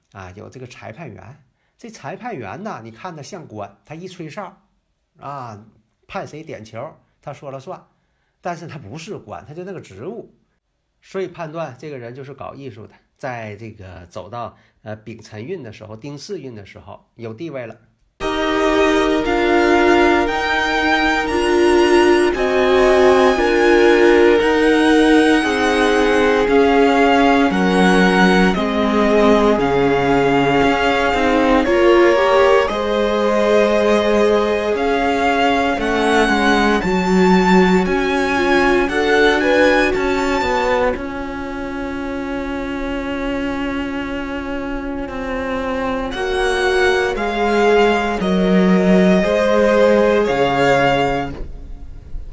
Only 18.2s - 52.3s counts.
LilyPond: <<
  \new Staff \with { instrumentName = "violin" } { \time 4/4 \tempo 4 = 58 dis''4 f''4 g''4 ais''4 | gis''2 fis''2 | f''4 fis''4 dis''4 f''4~ | f''4 cis''4 dis''2 |
f''4 fis''4 a''4 gis''4 | fis''8 gis''8 a''4 gis''2~ | gis''2. fis''4 | f''4 dis''2 f''4 | }
  \new Staff \with { instrumentName = "violin" } { \time 4/4 ais'1 | dis''4 ais'2 gis'4~ | gis'4 ais'4 gis'2~ | gis'4 ais'4 c''2 |
cis''1 | a'8 b'8 cis''2.~ | cis''1~ | cis''2 c''4 cis''4 | }
  \new Staff \with { instrumentName = "viola" } { \time 4/4 g'4 f'4 dis'4 f'4 | fis'4 f'4 dis'2 | cis'2 c'4 cis'4~ | cis'8 dis'8 f'8 g'8 gis'2~ |
gis'4 cis'4 fis'4. f'8 | fis'2 f'2~ | f'2. fis'4 | gis'4 ais'4 gis'2 | }
  \new Staff \with { instrumentName = "cello" } { \time 4/4 dis'4 d'4 dis'4 d'4 | c'4 d'4 dis'4 c'4 | cis'4 fis4 gis4 cis4 | cis'8 c'8 ais4 gis2 |
cis'4 a8 gis8 fis4 cis'4 | d'4 cis'8 b8 cis'2~ | cis'2 c'4 ais4 | gis4 fis4 gis4 cis4 | }
>>